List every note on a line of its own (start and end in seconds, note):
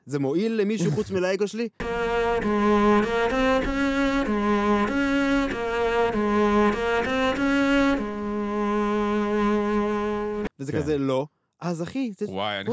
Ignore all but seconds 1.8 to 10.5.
1.80 2.42 A#3
2.42 3.03 G#3
3.03 3.30 A#3
3.30 3.61 C4
3.64 4.26 C#4
4.26 4.88 G#3
4.88 5.49 C#4
5.51 6.13 A#3
6.13 6.73 G#3
6.73 7.04 A#3
7.05 7.36 C4
7.36 7.97 C#4
7.97 10.45 G#3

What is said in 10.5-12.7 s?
וזה כן. כזה, לא. אז אחי, זה- וואי, אני.